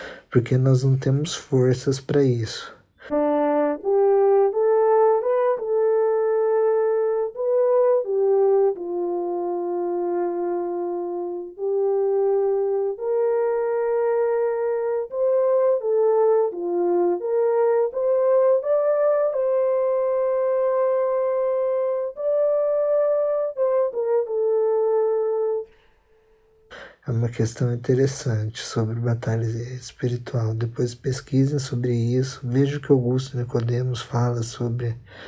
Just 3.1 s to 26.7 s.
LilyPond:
\new Staff \with { instrumentName = "horn" } { \time 4/4 \tempo 4 = 85 d'4 g'4 a'4 b'8 a'8~ | a'2 b'4 g'4 | f'1 | g'2 ais'2~ |
ais'4 c''4 a'4 f'4 | ais'4 c''4 d''4 c''4~ | c''2. d''4~ | d''4 c''8 ais'8 a'2 | }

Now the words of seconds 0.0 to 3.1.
porque nós não temos forças para isso.